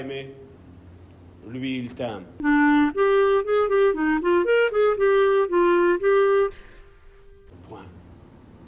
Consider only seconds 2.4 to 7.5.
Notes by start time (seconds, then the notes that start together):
2.40 D4
2.94 G4
3.44 G#4
3.68 G4
3.93 D#4
4.21 F4
4.45 A#4
4.71 G#4
4.97 G4
5.48 F4
5.99 G4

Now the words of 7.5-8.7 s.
Point.